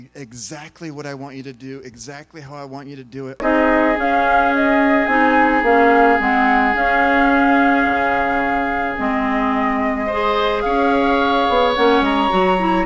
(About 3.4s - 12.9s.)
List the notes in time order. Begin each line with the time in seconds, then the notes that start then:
3.40 C4 D#4 G#4 D#5
3.95 C#4 F5
4.55 D#5
5.06 C4 D#4 G#5
5.62 A#3 C#4 F5
6.18 G#3 C4 F#5
6.73 C#4 F5
7.85 C#3
8.97 G#3 C4 D#5
10.06 G#4 C5
10.61 C#4 C#5 F5
11.48 B3
11.75 A#3 C#4 F#5
12.00 G#3 A#5
12.29 F#3 F#4
12.58 E4